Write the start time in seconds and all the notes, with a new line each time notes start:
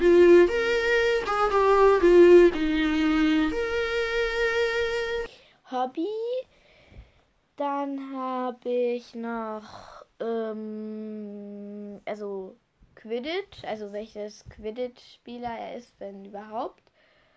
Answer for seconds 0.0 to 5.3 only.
0.00 F4
0.48 A#4
1.26 G#4
1.50 G4
2.00 F4
2.53 D#4
3.51 A#4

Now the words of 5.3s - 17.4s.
Hobby. Dann habe ich noch, ähm, also Quidditch, also welches Quidditch-Spieler er ist, wenn überhaupt.